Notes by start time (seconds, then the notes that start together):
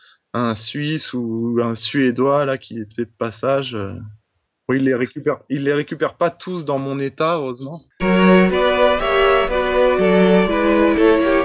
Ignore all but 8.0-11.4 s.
8.00 F#3 F#4 A#4 C#5
8.50 B3 B4 D5
8.98 A#3 G4 C#5 E5
9.48 B3 F#4 B4 D5
9.98 F#3 A4
10.45 G#3 E4 B4
10.95 A3 A4 C#5
11.19 A#3 G4